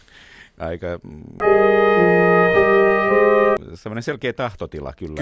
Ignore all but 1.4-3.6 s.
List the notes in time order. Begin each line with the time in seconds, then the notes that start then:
1.40 G3 G#4 A#4 D#5
1.95 F3
2.53 G3 G4
3.07 G#3 C5